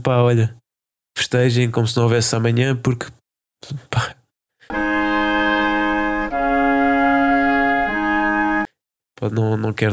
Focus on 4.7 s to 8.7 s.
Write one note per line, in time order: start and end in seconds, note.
4.70 6.29 G#3
4.70 6.28 D#4
4.70 6.30 C5
4.70 6.28 G#5
6.29 7.86 C#3
6.29 7.88 C#4
6.29 8.65 G#4
6.29 7.88 F5
7.86 8.65 G#3
7.86 8.65 D#4
7.86 8.65 G#5